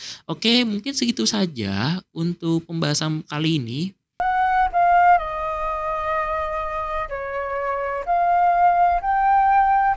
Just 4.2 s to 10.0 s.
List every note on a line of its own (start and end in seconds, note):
4.20 4.68 F#5
4.72 5.17 F5
5.17 7.08 D#5
7.09 8.04 C#5
8.05 9.01 F5
9.01 9.96 G5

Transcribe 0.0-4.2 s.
Oke, mungkin segitu saja untuk pembahasan kali ini.